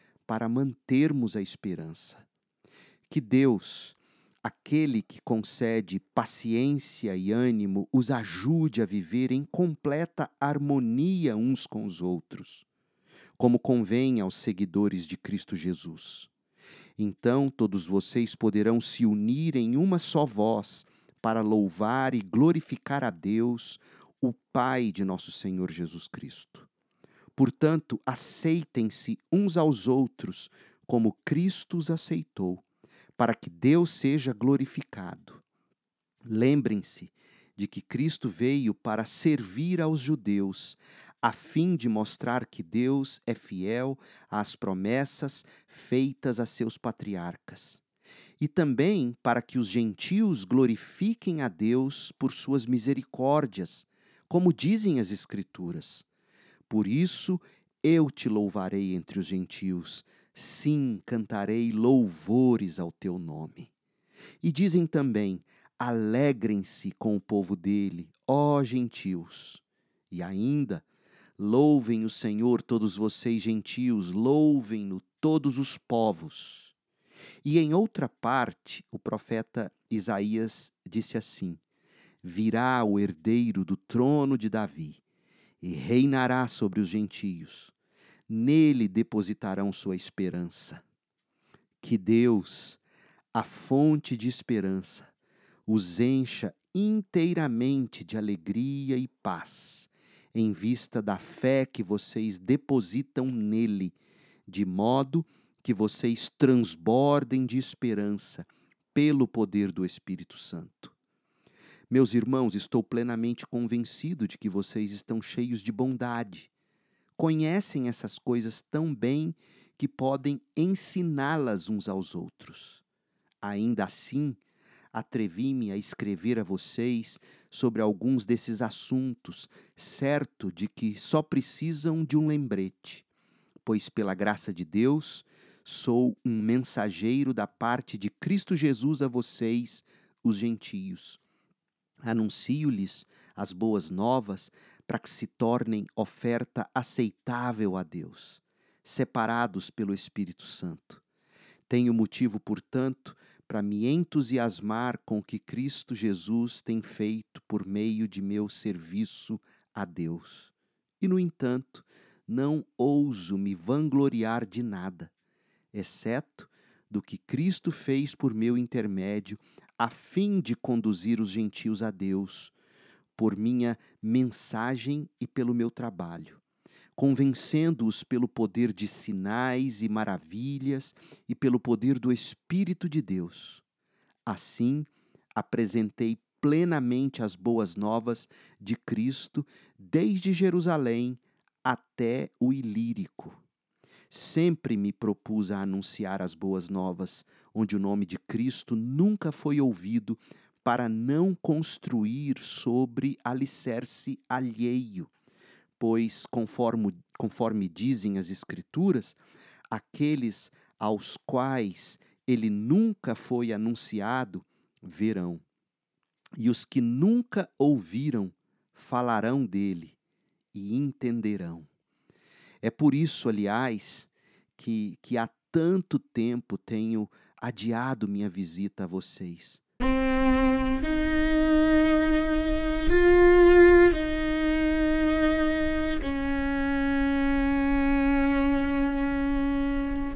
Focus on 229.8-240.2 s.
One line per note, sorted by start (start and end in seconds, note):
229.80 230.83 C4
230.83 232.89 D#4
232.89 233.92 F4
233.92 235.99 D#4
236.02 240.15 C#4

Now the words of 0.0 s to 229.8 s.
para mantermos a esperança. Que Deus, aquele que concede paciência e ânimo os ajude a viver em completa harmonia uns com os outros, como convém aos seguidores de Cristo Jesus. Então todos vocês poderão se unir em uma só voz para louvar e glorificar a Deus, o Pai de nosso Senhor Jesus Cristo. Portanto, aceitem-se uns aos outros como Cristo os aceitou para que Deus seja glorificado. Lembrem-se de que Cristo veio para servir aos judeus, a fim de mostrar que Deus é fiel às promessas feitas a seus patriarcas, e também para que os gentios glorifiquem a Deus por suas misericórdias, como dizem as Escrituras. Por isso eu te louvarei entre os gentios Sim, cantarei louvores ao teu nome. E dizem também: Alegrem-se com o povo dele, ó gentios. E ainda, louvem o Senhor todos vocês gentios, louvem-no todos os povos. E em outra parte, o profeta Isaías disse assim: Virá o herdeiro do trono de Davi e reinará sobre os gentios nele depositarão sua esperança. Que Deus, a fonte de esperança, os encha inteiramente de alegria e paz, em vista da fé que vocês depositam nele, de modo que vocês transbordem de esperança pelo poder do Espírito Santo. Meus irmãos, estou plenamente convencido de que vocês estão cheios de bondade conhecem essas coisas tão bem que podem ensiná-las uns aos outros. Ainda assim, atrevi-me a escrever a vocês sobre alguns desses assuntos, certo de que só precisam de um lembrete, pois, pela graça de Deus, sou um mensageiro da parte de Cristo Jesus a vocês, os gentios. Anuncio-lhes as boas novas para que se tornem oferta aceitável a Deus, separados pelo Espírito Santo. Tenho motivo, portanto, para me entusiasmar com o que Cristo Jesus tem feito por meio de meu serviço a Deus. E, no entanto, não ouso me vangloriar de nada, exceto do que Cristo fez por meu intermédio, a fim de conduzir os gentios a Deus, por minha mensagem e pelo meu trabalho, convencendo-os pelo poder de sinais e maravilhas e pelo poder do Espírito de Deus. Assim, apresentei plenamente as boas novas de Cristo desde Jerusalém até o Ilírico. Sempre me propus a anunciar as boas novas, onde o nome de Cristo nunca foi ouvido para não construir sobre alicerce alheio, pois, conforme, conforme dizem as Escrituras, aqueles aos quais ele nunca foi anunciado verão, e os que nunca ouviram falarão dele e entenderão. É por isso, aliás, que, que há tanto tempo tenho adiado minha visita a vocês